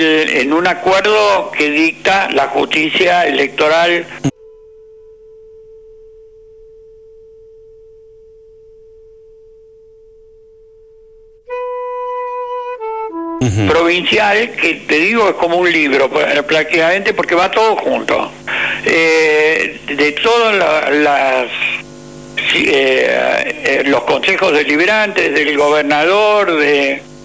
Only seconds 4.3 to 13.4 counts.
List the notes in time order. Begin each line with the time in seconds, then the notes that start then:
4.30 A4
11.47 B4
12.77 A4
13.09 E4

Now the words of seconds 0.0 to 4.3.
en un acuerdo que dicta la justicia electoral